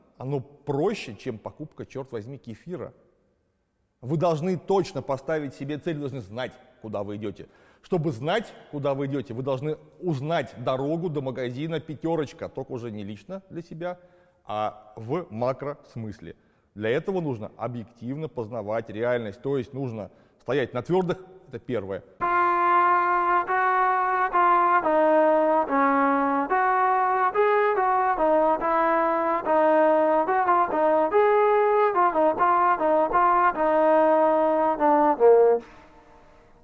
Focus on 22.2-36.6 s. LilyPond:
\new Staff \with { instrumentName = "trombone" } { \time 4/4 \tempo 4 = 143 f'2. fis'4~ | fis'4 f'4~ f'16 dis'4.~ dis'16~ | dis'16 cis'2 fis'4.~ fis'16~ | fis'16 gis'4 fis'4 dis'4 e'8.~ |
e'4~ e'16 dis'2 fis'8 f'16~ | f'16 dis'4 gis'2 f'8 dis'16~ | dis'16 f'4 dis'8. f'4 dis'4~ | dis'2 d'4 ais4 | }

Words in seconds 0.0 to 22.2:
оно проще, чем покупка, черт возьми, кефира? Вы должны точно поставить себе цель, вы должны знать, куда вы идете. Чтобы знать, куда вы идете, вы должны узнать дорогу до магазина «Пятерочка», только уже не лично для себя, а в макросмысле. Для этого нужно объективно познавать реальность, то есть нужно стоять на твердых, это первое,